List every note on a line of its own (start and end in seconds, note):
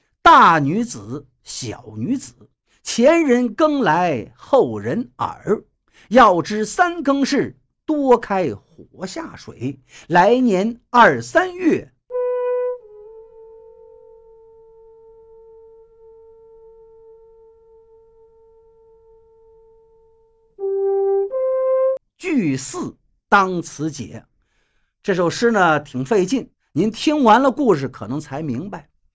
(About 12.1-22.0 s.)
12.10 12.80 B4
12.80 20.56 A4
20.58 21.29 G4
21.30 21.97 C5